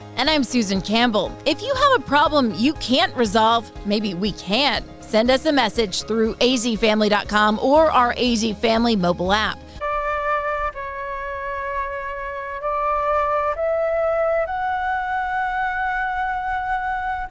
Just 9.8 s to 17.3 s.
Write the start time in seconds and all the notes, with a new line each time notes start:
9.80 D5
10.74 C#5
12.61 D5
13.55 E5
14.46 F#5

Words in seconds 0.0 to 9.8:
And I'm Susan Campbell. If you have a problem you can't resolve, maybe we can. Send us a message through azfamily.com or our AZ Family mobile app.